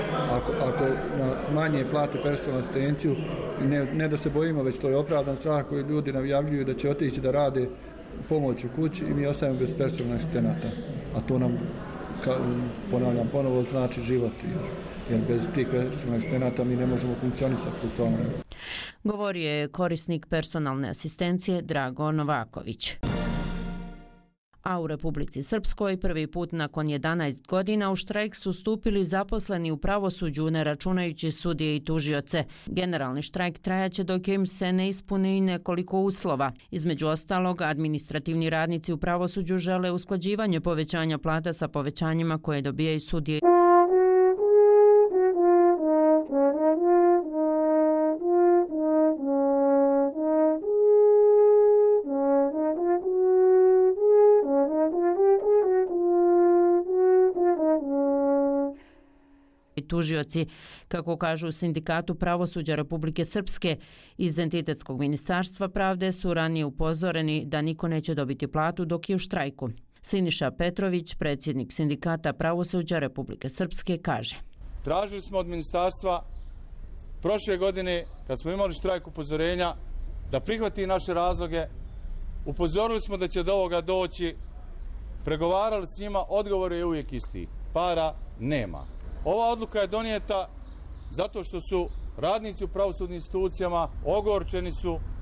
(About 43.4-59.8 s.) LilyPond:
\new Staff \with { instrumentName = "horn" } { \time 4/4 \tempo 4 = 125 f'4 fis'4 gis'4. fis'8 | f'4 dis'4 cis'8 dis'8 f'4 | dis'2 f'4 dis'4 | cis'2 dis'4 gis'4~ |
gis'2 cis'4 dis'8 f'8 | fis'2 gis'4 cis'8 dis'8 | f'8 g'8 gis'8 fis'8 f'2 | fis'4 f'8 dis'8 cis'2 | }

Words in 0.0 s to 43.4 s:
ako, ako na manje plate personalnu asistenciju ne, ne da se bojimo već to je opravdan strah koji ljudi navjavljuju da će otići da rade pomoć u kući i mi ostajemo bez personalnih asistenata. A to nam, ka, ponavljam ponovo, znači život. Jer, jer bez tih personalnih asistenata mi ne možemo funkcionisati u tome. Govorio je korisnik personalne asistencije Drago Novaković a u Republici Srpskoj prvi put nakon 11 godina u štrajk su stupili zaposleni u pravosuđu ne računajući sudije i tužioce. Generalni štrajk trajaće dok im se ne ispune i nekoliko uslova. Između ostalog, administrativni radnici u pravosuđu žele usklađivanje povećanja plata sa povećanjima koje dobijaju sudije